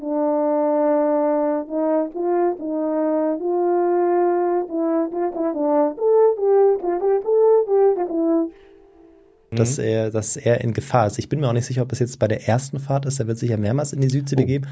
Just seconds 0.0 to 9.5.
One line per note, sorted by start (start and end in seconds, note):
0.00 1.67 D4
1.67 2.10 D#4
2.14 2.57 F4
2.59 3.39 D#4
3.39 4.67 F4
4.68 5.11 E4
5.11 5.32 F4
5.34 5.53 E4
5.53 5.96 D4
5.97 6.36 A4
6.36 6.79 G4
6.82 7.00 F4
7.00 7.21 G4
7.24 7.66 A4
7.66 7.96 G4
7.96 8.06 F4
8.08 8.51 E4